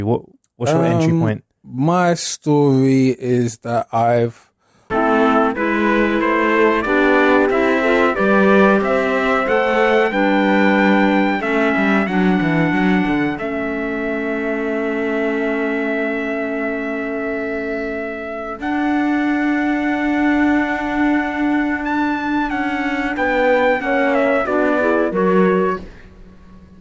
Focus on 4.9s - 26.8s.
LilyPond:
<<
  \new Staff \with { instrumentName = "trumpet" } { \time 4/4 \tempo 4 = 92 a'4 b'4 c''4 d''4 | e''4 d''4 e''4 fis''4 | g''2 e''4 fis''4~ | fis''4 e''2.~ |
e''1~ | e''4 fis''2.~ | fis''2 a''4 fis''4 | g''4 fis''8 e''8 d''4 cis''4 | }
  \new Staff \with { instrumentName = "horn" } { \time 4/4 e'4 b'4. a'8 g'4~ | g'8 a'8 b'4 c''2 | b'2 a'2~ | a'1~ |
a'1~ | a'1~ | a'1 | b'4 cis''4 fis'8 gis'8 ais'4 | }
  \new Staff \with { instrumentName = "clarinet" } { \time 4/4 c'4 e'2 d'4 | e'8 f'8 g'2 a'4 | d'2 cis'4 d'4~ | d'4 cis'2.~ |
cis'1~ | cis'4 d'2.~ | d'1~ | d'4 cis'4 d'8 e'8 fis'4 | }
  \new Staff \with { instrumentName = "cello" } { \time 4/4 a4 gis4 a4 b4 | c'4 g4 c'4 a4 | g2 a8 g8 fis8 e8 | fis8 d8 a2.~ |
a1~ | a4 d'2.~ | d'2. cis'4 | b4 ais4 b4 fis4 | }
>>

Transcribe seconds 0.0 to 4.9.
What what's your entry Um, point? My story is that I've